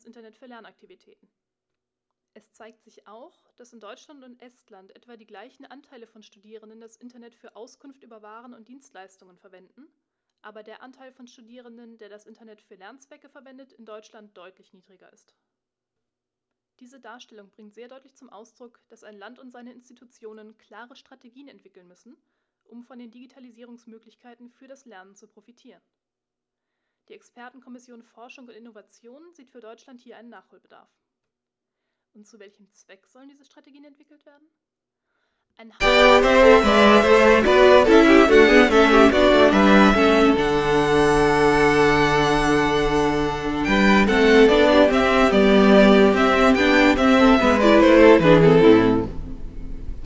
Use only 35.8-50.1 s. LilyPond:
<<
  \new Staff \with { instrumentName = "violin" } { \time 4/4 \tempo 4 = 145 g''4 e''2. | d''4 e''4 fis''4 e''4 | d''4 e''2 fis''4~ | fis''1~ |
fis''2. g''4 | fis''4 d''4 e''4 d''4~ | d''4 e''4 g''4 e''4~ | e''8 d''8 c''4 b'8 a'4. | }
  \new Staff \with { instrumentName = "violin" } { \time 4/4 d''4 c''4 d''4 c''4 | b'4 a'8 g'8 fis'8 gis'8 a'8 g'8 | fis'4 b'4 a'2~ | a'1~ |
a'2. b'4 | a'4. g'2~ g'8~ | g'2.~ g'8 a'8 | b'4. a'8 gis'4 e'4 | }
  \new Staff \with { instrumentName = "viola" } { \time 4/4 g'4. a'8 b'4 a'4 | fis'4 e'4 a8 b8 cis'4 | d'2 cis'4 d'4~ | d'1~ |
d'1 | c'4 d'4 c'4 b4~ | b4 c'4 d'4 c'4 | b8 e'4. d'8 c'4. | }
  \new Staff \with { instrumentName = "cello" } { \time 4/4 b4 c'4 gis4 a4 | b4 cis'4 d'4 a4 | b8 a8 g4 a4 d4~ | d1~ |
d2. g4 | a4 b4 c'4 g4~ | g4 c'4 b4 c'4 | gis4 a4 e4 a,4 | }
>>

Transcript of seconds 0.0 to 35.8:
Internet für Lernaktivitäten. Es zeigt sich auch, dass in Deutschland und Estland etwa die gleichen Anteile von Studierenden das Internet für Auskunft über Waren und Dienstleistungen verwenden, aber der Anteil von Studierenden, der das Internet für Lernzwecke verwendet, in Deutschland deutlich niedriger ist. Diese Darstellung bringt sehr deutlich zum Ausdruck, dass ein Land und seine Institutionen klare Strategien entwickeln müssen, um von den Digitalisierungsmöglichkeiten für das Lernen zu profitieren. Die Expertenkommission Forschung und Innovation sieht für Deutschland hier einen Nachholbedarf. Und zu welchem Zweck sollen diese Strategien entwickelt werden? Ein